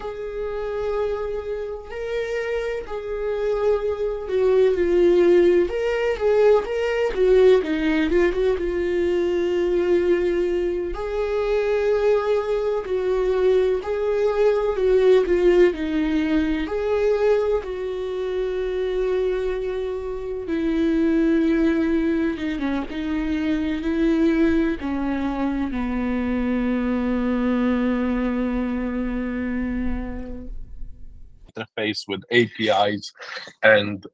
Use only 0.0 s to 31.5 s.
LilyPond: \new Staff \with { instrumentName = "viola" } { \time 4/4 \tempo 4 = 63 gis'2 ais'4 gis'4~ | gis'8 fis'8 f'4 ais'8 gis'8 ais'8 fis'8 | dis'8 f'16 fis'16 f'2~ f'8 gis'8~ | gis'4. fis'4 gis'4 fis'8 |
f'8 dis'4 gis'4 fis'4.~ | fis'4. e'2 dis'16 cis'16 | dis'4 e'4 cis'4 b4~ | b1 | }